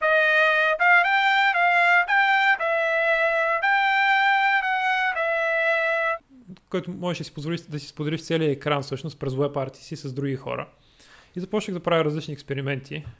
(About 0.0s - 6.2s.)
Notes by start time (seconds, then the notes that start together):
0.01 D#5
0.79 F5
1.03 G5
1.54 F5
2.07 G5
2.59 E5
3.61 G5
4.62 F#5
5.15 E5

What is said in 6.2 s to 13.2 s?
който можеш да си позволиш да си споделиш целият екран всъщност през WebRTC с други хора. И започнах да правя различни експерименти.